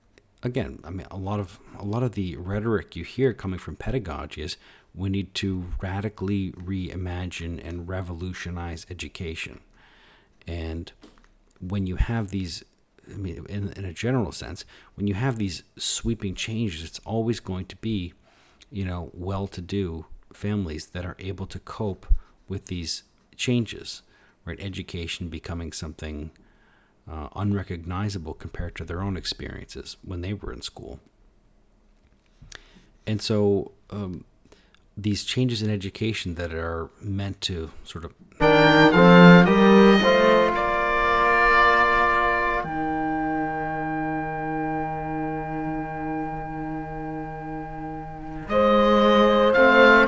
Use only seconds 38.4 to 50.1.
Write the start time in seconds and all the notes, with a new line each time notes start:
38.40 D#3 D4 A#4 G5
38.91 F3 C4 A4 F5
39.44 G3 G4 A#4 D#5
40.01 A3 F4 C5
40.53 A#3 A#4 D5
42.63 D#3 D#4 G5
48.48 G#3 C5 D#5
49.53 A3 C4 F5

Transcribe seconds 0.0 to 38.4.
again, I mean, a lot of a lot of the rhetoric you hear coming from pedagogy is we need to radically reimagine and revolutionize education. And when you have these, I mean, in, in a general sense, when you have these sweeping changes, it's always going to be, you know, well-to-do families that are able to cope with these changes, right? Education becoming something uh, unrecognizable compared to their own experiences when they were in school. And so, um, these changes in education that are meant to sort of